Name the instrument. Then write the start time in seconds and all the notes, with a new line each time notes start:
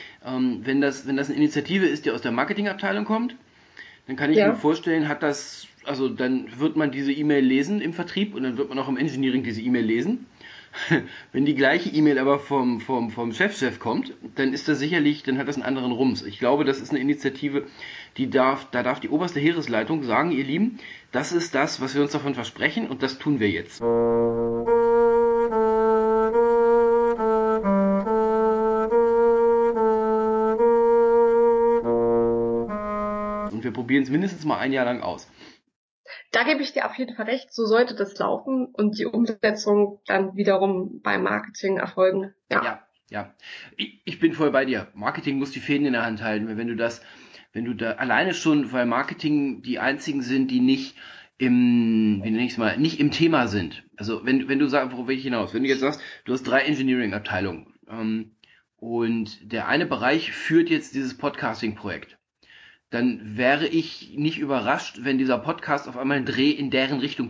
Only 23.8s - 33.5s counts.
bassoon
23.80 A#2
24.65 A#3
25.49 A3
26.31 A#3
27.17 A3
27.63 G3
28.04 A3
28.89 A#3
29.73 A3
30.56 A#3
31.82 A#2
32.67 G#3